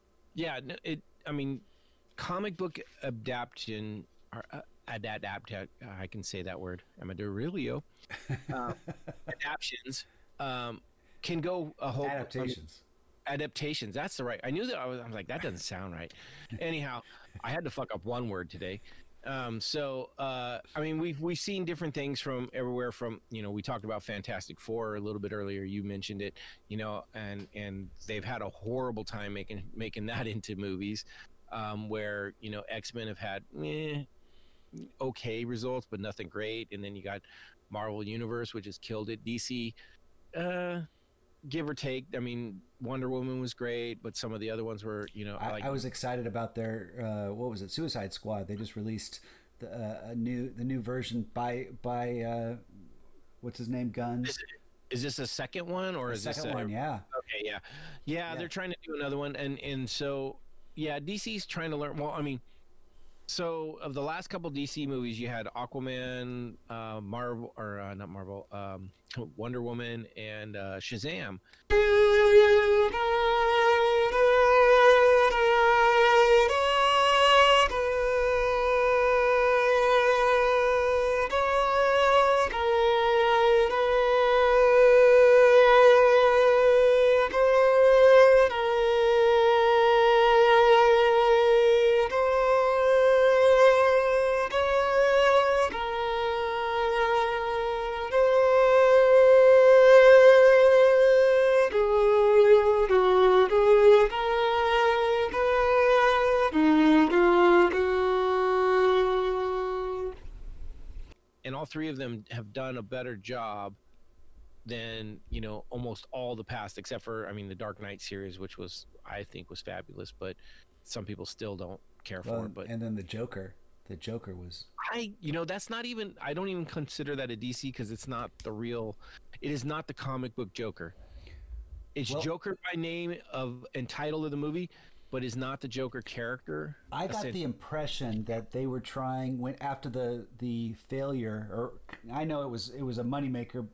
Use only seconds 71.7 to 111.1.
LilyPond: \new Staff \with { instrumentName = "violin" } { \time 4/4 \tempo 4 = 50 gis'4 ais'4 b'4 ais'4 | cis''4 b'2. | cis''4 ais'4 b'2~ | b'4 c''4 ais'2~ |
ais'4 c''2 cis''4 | ais'2 c''2~ | c''4 gis'4 fis'8 gis'8 ais'4 | b'4 dis'8 f'8 fis'2 | }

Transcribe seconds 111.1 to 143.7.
and all three of them have done a better job than you know almost all the past, except for I mean the Dark Knight series, which was I think was fabulous, but some people still don't care for it. But and then the Joker. The Joker was I, you know, that's not even. I don't even consider that a DC because it's not the real. It is not the comic book Joker. It's Well- Joker by name of and title of the movie, but is not the Joker character. I got the impression that they were trying when after the the failure, or I know it was it was a moneymaker.